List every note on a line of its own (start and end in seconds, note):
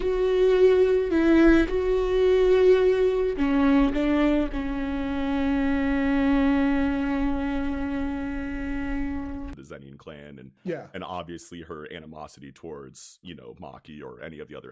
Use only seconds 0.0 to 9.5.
0.00 1.11 F#4
1.11 1.67 E4
1.68 3.36 F#4
3.36 3.93 C#4
3.93 4.49 D4
4.52 9.53 C#4